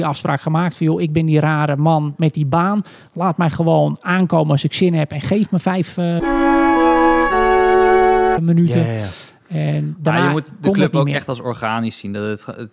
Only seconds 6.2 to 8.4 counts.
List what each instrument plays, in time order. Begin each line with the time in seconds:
6.20 bassoon C#4, viola E4, oboe C#5, flute G#5
6.72 bassoon B3
7.29 bassoon A3, viola F#4, flute F#5